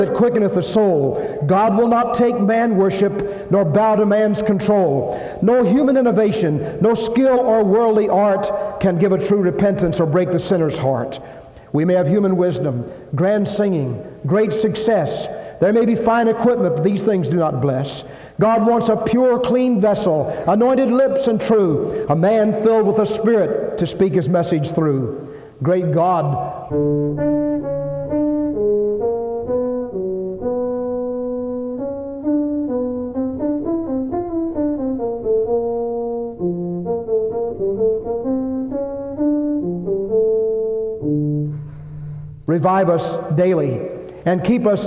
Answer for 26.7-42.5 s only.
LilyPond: \new Staff \with { instrumentName = "tuba" } { \time 4/4 \tempo 4 = 130 d4 d'4 cis'4 d'4 | gis4 ais4 b4 fis4 | b2. cis'4 | d'4 b4 c'8 d'8 e'8 c'8 |
f'8 e'8 d'8 c'8 ais8 a8 ais4~ | ais4 f4 ais8 a8 ais8 g8 | a8 ais8 c'4 cis'4 d'4 | f8 g8 a2 d4 | }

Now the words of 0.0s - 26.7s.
that quickeneth the soul. God will not take man worship nor bow to man's control. No human innovation, no skill or worldly art can give a true repentance or break the sinner's heart. We may have human wisdom, grand singing, great success. There may be fine equipment, but these things do not bless. God wants a pure, clean vessel, anointed lips and true, a man filled with the Spirit to speak his message through. Great God,